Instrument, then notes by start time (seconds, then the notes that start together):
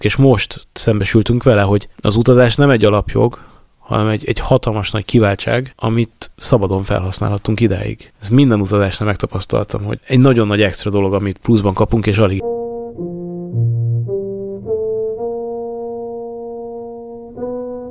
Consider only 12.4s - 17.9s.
tuba
12.40 A#3
12.97 F3
13.52 A#2
14.07 G3
14.66 A3
15.16 A#3
17.36 B3